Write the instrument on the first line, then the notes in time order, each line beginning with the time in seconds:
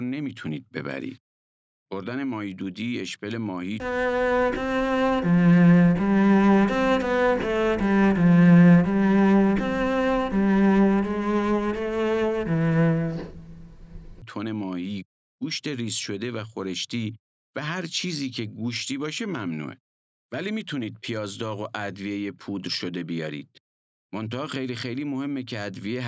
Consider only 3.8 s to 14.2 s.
cello
3.80 B3
4.55 C4
5.23 F3
5.98 G3
6.69 C4
7.01 B3
7.42 A3
7.79 G3
8.16 F3
8.84 G3
9.59 C4
10.31 G3
11.03 G#3
11.74 A3
12.45 E3